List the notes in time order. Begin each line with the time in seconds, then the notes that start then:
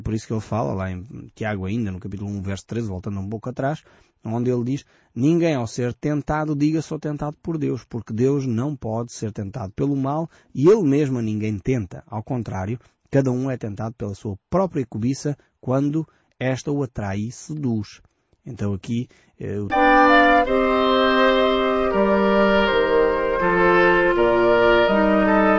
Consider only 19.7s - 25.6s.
19.70 B3 D4 D5 G5
20.08 F5
20.45 C4 G4 C5 D#5
21.91 G3 A#4 D5
22.66 D#3 C5
23.40 F3 F4 A4
24.14 A#2 A#4 D5
24.87 G3 D#4 D#5
25.25 A4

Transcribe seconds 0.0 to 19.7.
por isso que ele fala lá em Tiago ainda, no capítulo 1, verso 13, voltando um pouco atrás, onde ele diz, ninguém ao ser tentado diga sou tentado por Deus, porque Deus não pode ser tentado pelo mal e ele mesmo a ninguém tenta. Ao contrário, Cada um é tentado pela sua própria cobiça quando esta o atrai e seduz. Então aqui eh, o